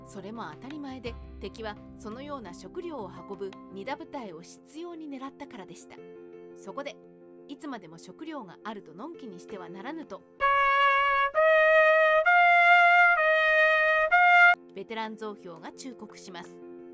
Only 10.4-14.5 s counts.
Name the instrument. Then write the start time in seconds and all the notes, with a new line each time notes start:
trumpet
10.40 C#5
11.34 D#5
12.24 F5
13.16 D#5
14.10 F5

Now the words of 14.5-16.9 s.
ベテラン増票が忠告します。